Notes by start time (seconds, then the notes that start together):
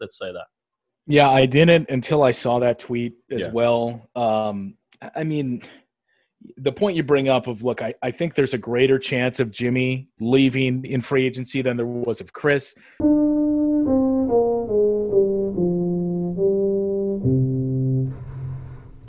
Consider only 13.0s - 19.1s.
13.00 D4
13.86 C4
14.28 A#3
14.67 G#3
15.10 G3
15.56 F3
16.36 G3
17.23 C3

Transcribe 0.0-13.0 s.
Let's say that. Yeah, I didn't until I saw that tweet as yeah. well. Um, I mean, the point you bring up of look, I, I think there's a greater chance of Jimmy leaving in free agency than there was of Khris.